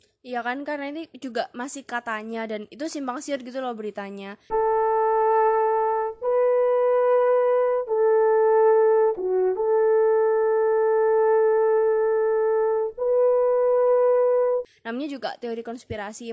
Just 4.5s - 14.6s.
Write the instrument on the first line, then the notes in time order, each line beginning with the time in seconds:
horn
4.50 A4
6.21 B4
7.87 A4
9.17 F#4
9.55 A4
12.97 B4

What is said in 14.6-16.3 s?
Namanya juga teori konspirasi.